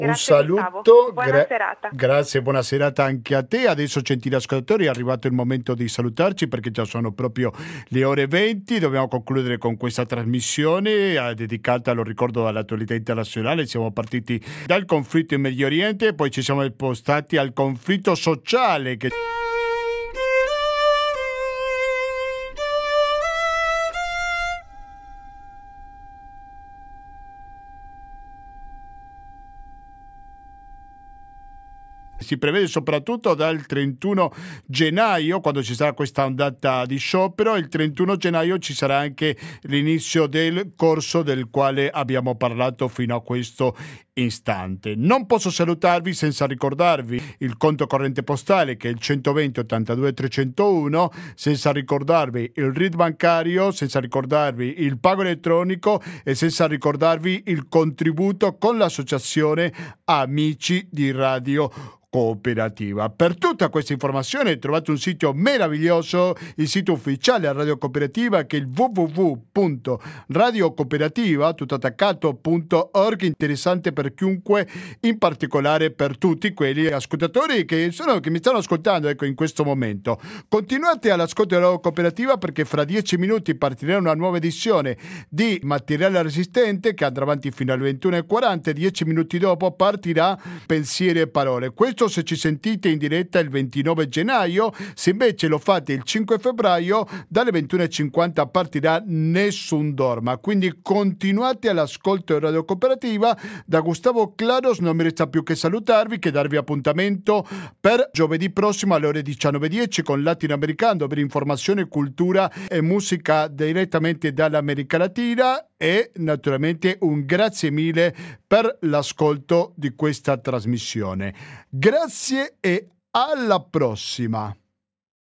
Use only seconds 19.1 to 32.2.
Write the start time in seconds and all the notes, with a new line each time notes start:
19.10 A#4
20.15 C5
20.46 D5
21.14 C5
22.57 D5
23.21 E5
23.93 F5
24.60 G5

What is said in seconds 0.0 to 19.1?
Un saluto. Buona gra- serata. Grazie, buona serata anche a te. Adesso gentili ascoltatori è arrivato il momento di salutarci perché già sono proprio le ore 20. Dobbiamo concludere con questa trasmissione eh, dedicata, lo ricordo, all'attualità internazionale. Siamo partiti dal conflitto in Medio Oriente, poi ci siamo spostati al conflitto sociale che